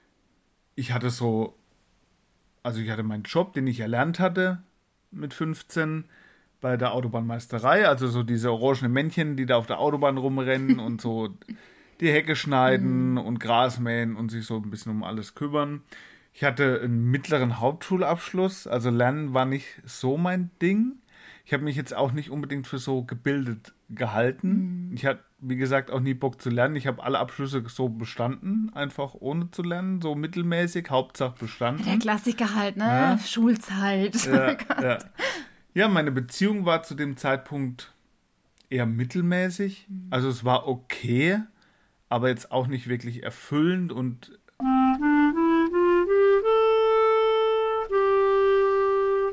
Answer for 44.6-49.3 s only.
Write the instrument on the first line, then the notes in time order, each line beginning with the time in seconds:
clarinet
44.60 C4
44.97 D4
45.32 E4
45.70 F4
46.06 G4
46.41 A4
47.89 G4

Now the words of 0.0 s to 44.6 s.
Ich hatte so, also ich hatte meinen Job, den ich erlernt hatte mit 15 bei der Autobahnmeisterei, also so diese orangenen Männchen, die da auf der Autobahn rumrennen und so die Hecke schneiden und Gras mähen und sich so ein bisschen um alles kümmern. Ich hatte einen mittleren Hauptschulabschluss, also Lernen war nicht so mein Ding. Ich habe mich jetzt auch nicht unbedingt für so gebildet gehalten. Ich hatte, wie gesagt, auch nie Bock zu lernen. Ich habe alle Abschlüsse so bestanden, einfach ohne zu lernen, so mittelmäßig, Hauptsache bestanden. Der Klassiker halt, ne? Ja. Schulzeit. Ja, ja. Ja, meine Beziehung war zu dem Zeitpunkt eher mittelmäßig. Also es war okay, aber jetzt auch nicht wirklich erfüllend und